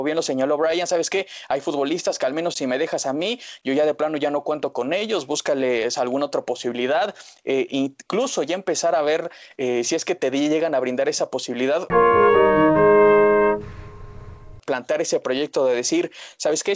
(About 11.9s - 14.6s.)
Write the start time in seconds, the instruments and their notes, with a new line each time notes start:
11.90 tuba A#3, trombone F4, horn A#4, trumpet C#5
12.13 tuba G#3
12.33 tuba G3, trombone D#4
12.53 tuba D#3
12.74 tuba G#3, horn G#4, trumpet C5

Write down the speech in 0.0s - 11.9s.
bien lo señaló Brian, ¿sabes qué? Hay futbolistas que al menos si me dejas a mí, yo ya de plano ya no cuento con ellos, búscales alguna otra posibilidad, eh, incluso ya empezar a ver eh, si es que te llegan brindar esa posibilidad,